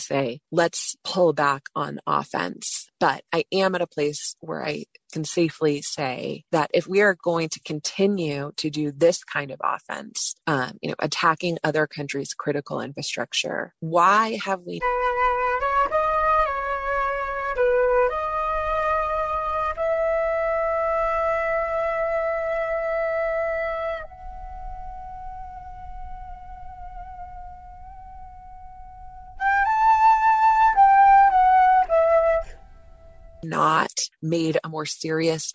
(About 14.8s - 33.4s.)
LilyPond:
\new Staff \with { instrumentName = "flute" } { \time 4/4 \tempo 4 = 109 b'4. cis''8 dis''4 cis''4~ | cis''4 b'4 dis''2~ | dis''4 e''2.~ | e''1~ |
e''8. fis''2.~ fis''16~ | fis''1~ | fis''2~ fis''8 g''8 a''4~ | a''4 g''4 fis''4 e''4 | }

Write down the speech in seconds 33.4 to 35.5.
not made a more serious